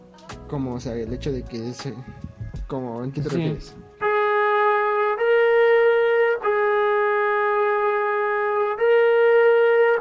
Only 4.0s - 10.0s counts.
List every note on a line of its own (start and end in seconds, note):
4.01 5.17 G#4
5.17 6.37 A#4
6.43 8.78 G#4
8.78 9.98 A#4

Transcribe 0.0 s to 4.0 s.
Como, o sea, el hecho de que ese, como, ¿en qué te refieres?